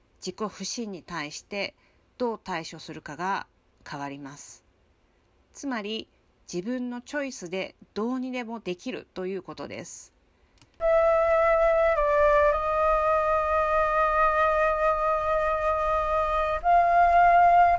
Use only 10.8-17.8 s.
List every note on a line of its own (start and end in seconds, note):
10.80 11.96 E5
11.96 12.52 D5
12.52 16.60 D#5
16.62 17.78 F5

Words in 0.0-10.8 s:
自己不信に対してどう対処するかが変わります。つまり自分のチョイスでどうにでもできるということです。